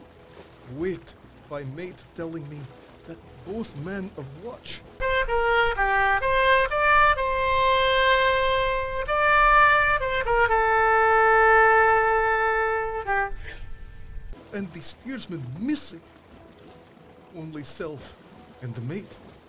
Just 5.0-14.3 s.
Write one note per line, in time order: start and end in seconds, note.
5.00 5.24 C5
5.27 5.75 A#4
5.76 6.20 G4
6.20 6.68 C5
6.70 7.16 D5
7.16 9.05 C5
9.07 10.00 D5
10.00 10.24 C5
10.25 10.48 A#4
10.48 13.05 A4
13.05 13.29 G4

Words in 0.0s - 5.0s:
Wait by mate telling me that both men of watch